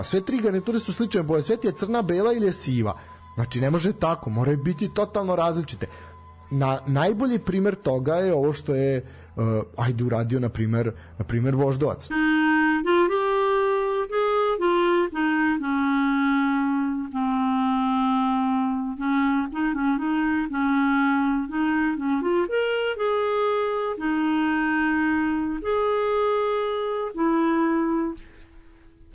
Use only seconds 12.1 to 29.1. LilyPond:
\new Staff \with { instrumentName = "clarinet" } { \time 4/4 \tempo 4 = 120 dis'4. f'8 g'2 | gis'4 f'4 dis'4 cis'4~ | cis'2 c'2~ | c'4.~ c'16 cis'4 dis'8 cis'8 dis'16~ |
dis'8. cis'2 dis'4 cis'16~ | cis'16 f'8 ais'4 gis'2 dis'16~ | dis'2. gis'4~ | gis'2 e'2 | }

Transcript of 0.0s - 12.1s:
Sve tri garniture su slične boje. Sve ti je crna, bela ili je siva. Znači, ne može tako. Moraju biti totalno različite. Na, najbolji primer toga je ovo što je uh, ajde uradio, na primer, na primer Voždovac.